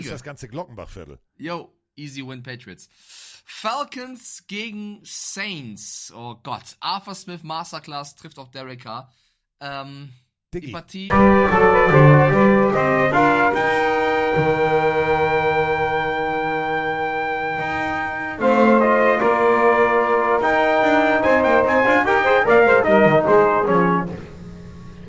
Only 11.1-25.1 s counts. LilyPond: <<
  \new Staff \with { instrumentName = "trumpet" } { \time 4/4 \tempo 4 = 148 d''1 | dis''4 f''4 g''2~ | g''1~ | g''1~ |
g''2 f''4 dis''4 | d''2. g''4~ | g''4 gis''8 g''8 gis''4 g''4 | f''4 dis''4 c''4 cis''4 | }
  \new Staff \with { instrumentName = "saxophone" } { \time 4/4 b'4 a'8 b'8 c''4 b'4 | c''4 ais'2.~ | ais'1~ | ais'1~ |
ais'2 c''2 | ais'1~ | ais'4 c''2 ais'8 c''8 | d''8 c''8 ais'4 gis'2 | }
  \new Staff \with { instrumentName = "trombone" } { \time 4/4 g'4 a'4 g'8 fis'8 g'4~ | g'4 f'4 dis'2~ | dis'1~ | dis'1~ |
dis'2 c'4 f'4~ | f'2. dis'4~ | dis'2~ dis'8 f'8 g'8 gis'8 | ais'4 dis'2 cis'4 | }
  \new Staff \with { instrumentName = "double bass" } { \time 4/4 g4 fis4 d4 g4 | c'4 d'4 dis'2 | dis1~ | dis1 |
dis'2 a2 | ais2. dis'4 | d'4 c'8 ais8 c'8 d'8 dis'4 | ais8 gis8 g8 dis8 gis4 f4 | }
>>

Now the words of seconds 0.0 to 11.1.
grüßt das ganze Glockenbachviertel. Yo, easy win Patriots. Falcons gegen Saints. Oh Gott. Arthur Smith Masterclass trifft auf Derek Carr. Ähm, Diggi, die Partie.